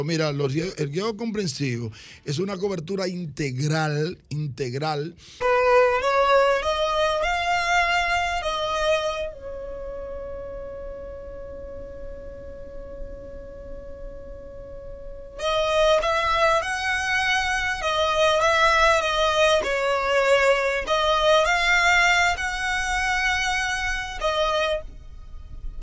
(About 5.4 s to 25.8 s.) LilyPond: \new Staff \with { instrumentName = "violin" } { \time 4/4 \tempo 4 = 99 b'4 cis''4 dis''4 f''4~ | f''4 dis''4. cis''4.~ | cis''1~ | cis''1~ |
cis''8 dis''4 e''4 fis''4.~ | fis''8 dis''4 e''4 dis''4 cis''8~ | cis''4. dis''4 f''4. | fis''2. dis''4 | }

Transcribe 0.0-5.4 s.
Mira, los, el riesgo comprensivo es una cobertura integral, integral